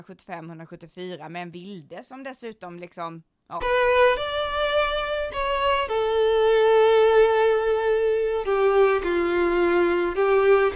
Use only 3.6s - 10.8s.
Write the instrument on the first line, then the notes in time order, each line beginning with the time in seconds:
violin
3.61 B4
4.16 D5
5.32 C#5
5.88 A4
8.44 G4
9.03 F4
10.15 G4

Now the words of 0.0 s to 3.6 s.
175-174 med en vilde som dessutom liksom, ja.